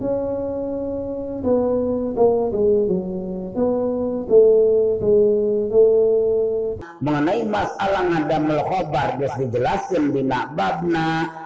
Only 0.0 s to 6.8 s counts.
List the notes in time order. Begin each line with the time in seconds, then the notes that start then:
0.00 C#4
1.44 B3
2.16 A#3
2.52 G#3
2.88 F#3
3.55 B3
4.29 A3
5.00 G#3
5.70 A3